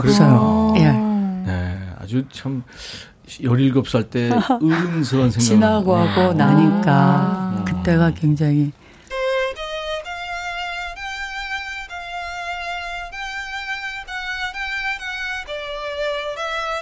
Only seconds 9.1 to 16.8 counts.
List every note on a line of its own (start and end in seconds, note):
9.10 9.54 C5
9.56 10.02 D#5
10.05 10.95 F5
10.95 11.88 G5
11.89 13.11 F5
13.11 14.03 G5
14.07 14.53 F#5
14.53 14.98 G5
14.98 15.44 F#5
15.47 16.36 D5
16.36 16.82 E5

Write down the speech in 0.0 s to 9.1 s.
없어요. 예. 네, 아주 참 17살 때 의른스러운 생각. 지나고 하고 네. 나니까 아. 그때가 굉장히